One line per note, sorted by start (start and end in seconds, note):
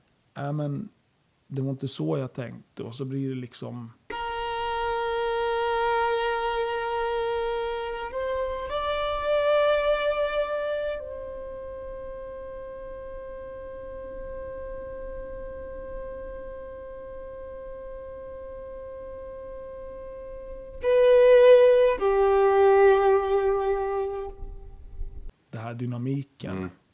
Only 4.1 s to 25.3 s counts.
4.10 8.11 A#4
8.11 8.69 C5
8.69 10.99 D5
10.99 20.79 C5
20.83 21.98 B4
21.98 24.29 G4